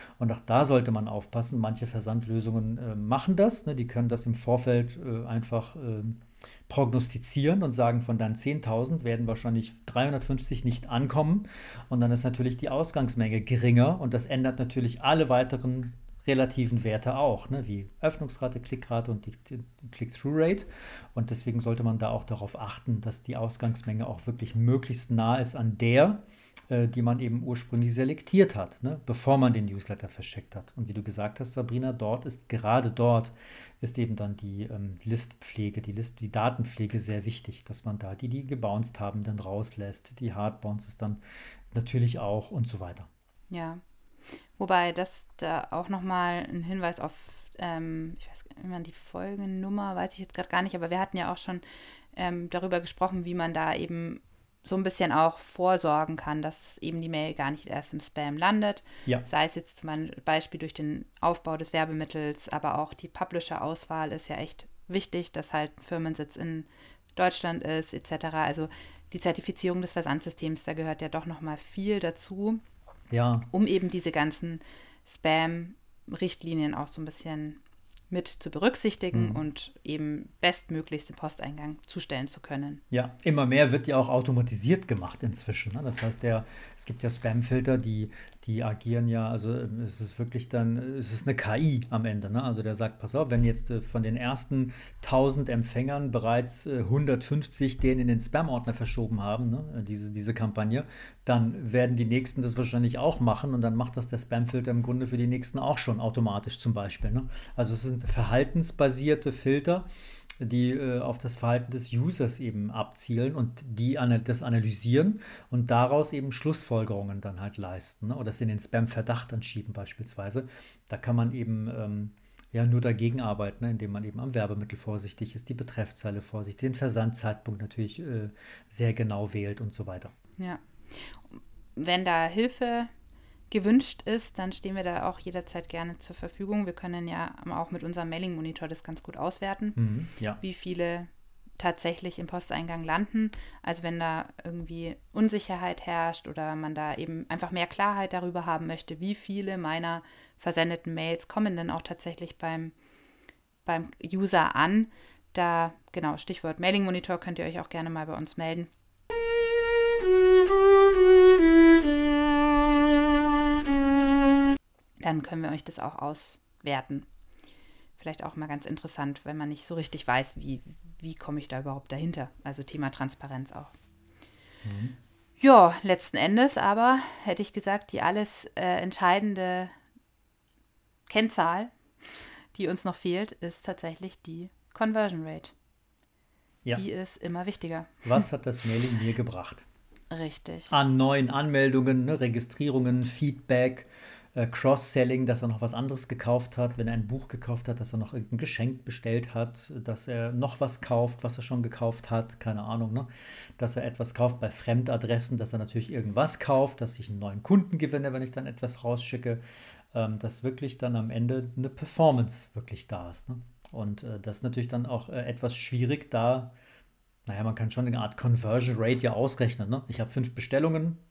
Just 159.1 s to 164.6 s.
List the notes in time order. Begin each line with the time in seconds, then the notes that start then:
159.10 A#4
160.01 F#4
160.48 G4
160.93 F#4
161.38 E4
161.82 D4
163.65 C#4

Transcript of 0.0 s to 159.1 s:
Und auch da sollte man aufpassen. Manche Versandlösungen äh, machen das. Ne? Die können das im Vorfeld äh, einfach äh, prognostizieren und sagen, von deinen 10.000 werden wahrscheinlich 350 nicht ankommen. Und dann ist natürlich die Ausgangsmenge geringer. Und das ändert natürlich alle weiteren relativen Werte auch, ne, wie Öffnungsrate, Klickrate und die, Click-Through-Rate. Und deswegen sollte man da auch darauf achten, dass die Ausgangsmenge auch wirklich möglichst nah ist an der, äh, die man eben ursprünglich selektiert hat, ne, bevor man den Newsletter verschickt hat. Und wie du gesagt hast, Sabrina, dort ist gerade dort ist eben dann die ähm, Listpflege, die, List, die Datenpflege sehr wichtig, dass man da die, die gebounced haben, dann rauslässt, die Hardbounces dann natürlich auch und so weiter. Ja, Wobei das da auch nochmal ein Hinweis auf, ähm, ich weiß nicht, man die Folgennummer, weiß ich jetzt gerade gar nicht, aber wir hatten ja auch schon ähm, darüber gesprochen, wie man da eben so ein bisschen auch vorsorgen kann, dass eben die Mail gar nicht erst im Spam landet. Ja. Sei es jetzt zum Beispiel durch den Aufbau des Werbemittels, aber auch die Publisher-Auswahl ist ja echt wichtig, dass halt ein Firmensitz in Deutschland ist, etc. Also die Zertifizierung des Versandsystems, da gehört ja doch nochmal viel dazu. Ja. Um eben diese ganzen Spam-Richtlinien auch so ein bisschen mit zu berücksichtigen mhm. und eben bestmöglichst den Posteingang zustellen zu können. Ja, immer mehr wird ja auch automatisiert gemacht inzwischen. Ne? Das heißt, der, es gibt ja Spamfilter, die, die agieren ja, also es ist wirklich dann, es ist eine KI am Ende. Ne? Also der sagt, pass auf, wenn jetzt äh, von den ersten 1000 Empfängern bereits 150 äh, den in den Spam-Ordner verschoben haben, ne? diese, diese Kampagne, dann werden die nächsten das wahrscheinlich auch machen und dann macht das der Spamfilter im Grunde für die nächsten auch schon automatisch zum Beispiel. Ne? Also es sind verhaltensbasierte Filter, die äh, auf das Verhalten des Users eben abzielen und die das analysieren und daraus eben Schlussfolgerungen dann halt leisten ne? oder es in den Spam-Verdacht anschieben beispielsweise. Da kann man eben ähm, ja nur dagegen arbeiten, ne? indem man eben am Werbemittel vorsichtig ist, die Betreffzeile vorsichtig, den Versandzeitpunkt natürlich äh, sehr genau wählt und so weiter. Ja. Wenn da Hilfe gewünscht ist, dann stehen wir da auch jederzeit gerne zur Verfügung. Wir können ja auch mit unserem Mailing-Monitor das ganz gut auswerten, mhm, ja. wie viele tatsächlich im Posteingang landen. Also wenn da irgendwie Unsicherheit herrscht oder man da eben einfach mehr Klarheit darüber haben möchte, wie viele meiner versendeten Mails kommen denn auch tatsächlich beim, beim User an. Da, genau, Stichwort Mailing Monitor könnt ihr euch auch gerne mal bei uns melden.